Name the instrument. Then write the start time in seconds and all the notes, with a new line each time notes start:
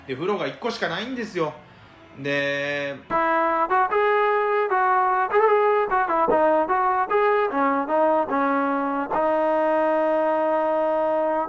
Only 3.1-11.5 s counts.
trombone
3.10 E4
3.69 F#4
3.91 G#4
4.70 F#4
5.31 G#4
5.40 A4
5.48 G#4
5.90 F#4
6.08 E4
6.30 D#4
6.68 F#4
7.09 G#4
7.50 C#4
7.87 D#4
8.29 C#4
9.14 D#4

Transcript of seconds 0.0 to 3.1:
で、風呂が1個しかないんですよ。で、